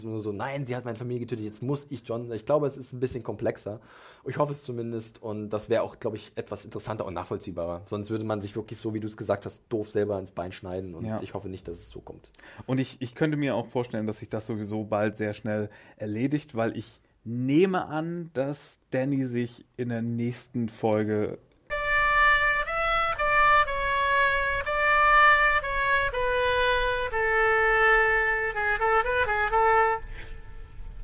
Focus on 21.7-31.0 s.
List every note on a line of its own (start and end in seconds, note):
21.70 22.66 D5
22.66 23.14 E5
23.18 23.66 D5
23.66 24.63 C#5
24.65 25.62 D5
25.62 26.10 C#5
26.12 27.10 B4
27.11 28.54 A4
28.54 28.79 G#4
28.79 29.03 A4
29.04 29.26 B4
29.26 29.50 G#4
29.51 29.99 A4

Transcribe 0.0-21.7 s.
nur so, nein, sie hat meine Familie getötet, jetzt muss ich John. Ich glaube, es ist ein bisschen komplexer. Ich hoffe es zumindest. Und das wäre auch, glaube ich, etwas interessanter und nachvollziehbarer. Sonst würde man sich wirklich so, wie du es gesagt hast, doof selber ins Bein schneiden. Und ja. ich hoffe nicht, dass es so kommt. Und ich, ich könnte mir auch vorstellen, dass sich das sowieso bald sehr schnell erledigt, weil ich nehme an, dass Danny sich in der nächsten Folge